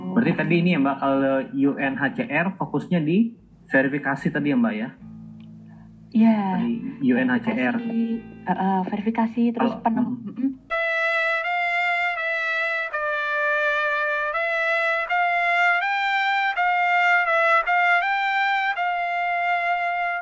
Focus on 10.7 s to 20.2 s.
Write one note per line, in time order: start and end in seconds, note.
10.70 11.43 E5
11.43 12.16 F5
12.16 12.89 E5
12.92 14.33 D5
14.33 15.06 E5
15.09 15.81 F5
15.81 16.54 G5
16.55 17.26 F5
17.26 17.62 E5
17.66 18.01 F5
18.01 18.74 G5
18.76 20.21 F5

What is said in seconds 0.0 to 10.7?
Berarti tadi ini ya Mbak kalau UNHCR fokusnya di verifikasi tadi ya Mbak ya? ya Di UNHCR. verifikasi, uh, uh, verifikasi terus Kalau- penem hmm. mm,